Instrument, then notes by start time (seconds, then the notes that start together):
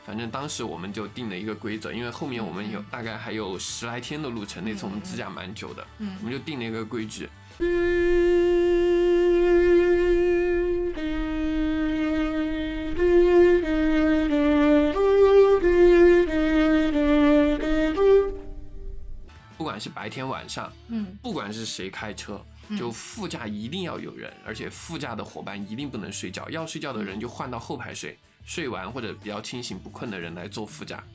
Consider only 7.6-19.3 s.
viola
7.60 F4
10.95 D#4
12.96 F4
13.62 D#4
14.29 D4
14.94 G4
15.61 F4
16.27 D#4
16.92 D4
17.61 D#4
17.95 G4